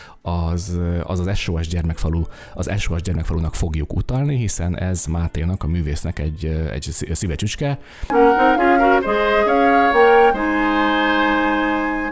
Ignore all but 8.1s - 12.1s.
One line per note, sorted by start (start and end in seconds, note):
8.10 8.33 A#3
8.10 8.32 C#4
8.10 8.58 A#4
8.10 8.55 F#5
8.35 8.56 C4
8.35 8.57 D#4
8.55 9.00 C#4
8.55 8.79 F4
8.55 8.78 G#4
8.55 8.99 F5
8.78 9.02 F#4
8.78 9.01 A#4
9.01 9.45 G#3
9.01 9.93 G#4
9.01 9.45 C5
9.01 9.48 D#5
9.45 9.90 C#4
9.45 10.33 C#5
9.45 9.93 F5
9.92 10.33 A#3
9.92 10.34 A#4
9.92 10.35 G5
10.33 12.10 G#3
10.33 12.11 D#4
10.33 12.11 C5
10.33 12.11 G#5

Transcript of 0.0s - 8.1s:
az az, az SOS gyermekfalu, az SOS gyermekfalunak fogjuk utalni, hiszen ez Máténak, a művésznek egy, egy szívecsücske,